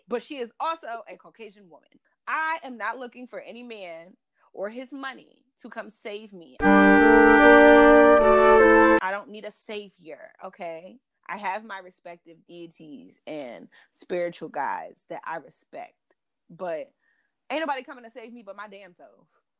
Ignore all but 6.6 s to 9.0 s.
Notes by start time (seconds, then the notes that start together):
6.60 G3 D4 G4 A#4
6.98 A3
7.39 A#3 D5
8.18 A3 F#4 A4
8.59 E4 C5